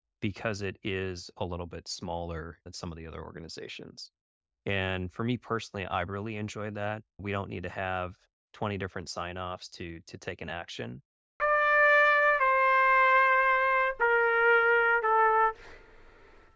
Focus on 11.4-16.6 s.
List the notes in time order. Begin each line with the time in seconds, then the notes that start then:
11.40 D5
12.39 C5
13.99 A#4
15.02 A4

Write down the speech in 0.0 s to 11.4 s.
because it is a little bit smaller than some of the other organizations. And for me personally, I really enjoy that. We don't need to have 20 different sign-offs to to take an action.